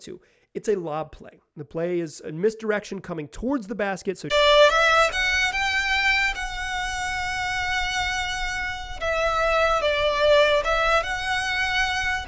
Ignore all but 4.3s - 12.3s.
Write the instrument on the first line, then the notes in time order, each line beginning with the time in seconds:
violin
4.30 D5
4.69 E5
5.12 F#5
5.52 G5
6.34 F#5
9.00 E5
9.81 D5
10.64 E5
11.03 F#5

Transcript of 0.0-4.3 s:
to. It's a lob play. The play is a misdirection coming towards the basket, so